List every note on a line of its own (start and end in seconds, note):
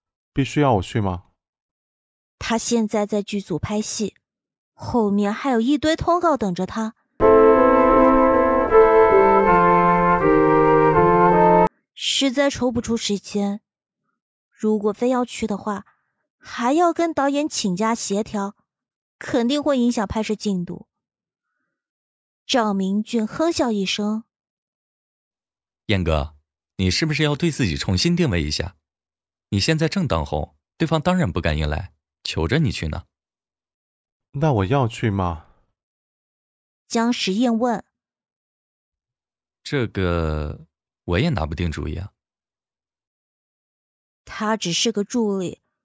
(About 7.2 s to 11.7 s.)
7.20 7.56 A3
7.20 8.69 C4
7.20 8.70 E4
7.20 8.70 A4
7.56 7.93 B3
7.95 8.32 C4
8.32 8.69 B3
8.69 9.08 A3
8.69 9.44 E4
8.69 10.21 A4
8.69 11.67 C5
9.10 9.47 G3
9.46 10.20 F3
9.46 10.20 F4
10.20 10.95 D#3
10.20 10.93 G4
10.20 10.94 A#4
10.93 11.67 F3
10.93 11.31 F4
10.93 11.67 A4
11.32 11.67 D#4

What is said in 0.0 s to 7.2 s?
必须要我去吗？”他现在在剧组拍戏，后面还有一堆通告等着他，